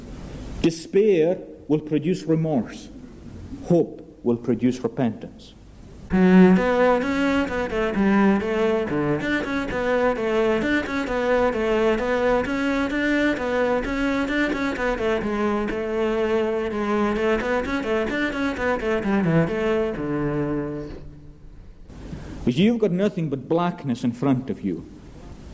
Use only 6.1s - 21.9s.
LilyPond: \new Staff \with { instrumentName = "cello" } { \time 4/4 \tempo 4 = 130 fis4 b4 cis'4 b8 a8 | g4 a4 d8. d'8 cis'8 b16~ | b8. a4 d'8 cis'8 b4 a16~ | a8. b4 cis'4 d'4 b16~ |
b8. cis'4 d'8 cis'8 b8 a8 gis16~ | gis8. a2~ a16 gis4 | a8 b8 cis'8 a8 d'8 cis'8 b8 a8 | g8 e8 a4 d2 | }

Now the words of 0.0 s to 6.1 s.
Despair will produce remorse, hope will produce repentance.